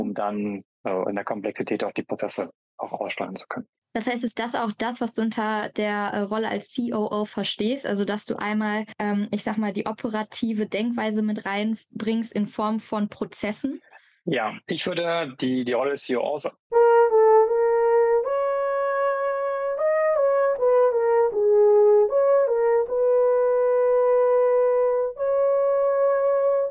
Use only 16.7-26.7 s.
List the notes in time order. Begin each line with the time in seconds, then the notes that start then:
16.72 A#4
17.10 A4
17.47 A#4
18.24 C#5
19.78 D#5
20.16 C#5
20.58 B4
20.92 A#4
21.32 G#4
22.08 C#5
22.47 A#4
22.88 B4
25.16 C#5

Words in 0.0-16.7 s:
um dann äh, in der Komplexität auch die Prozesse auch aussteuern zu können. Das heißt, ist das auch das, was du unter der äh, Rolle als COO verstehst? Also, dass du einmal, ähm, ich sag mal, die operative Denkweise mit reinbringst in Form von Prozessen? Ja, ich würde die, die Rolle des COOs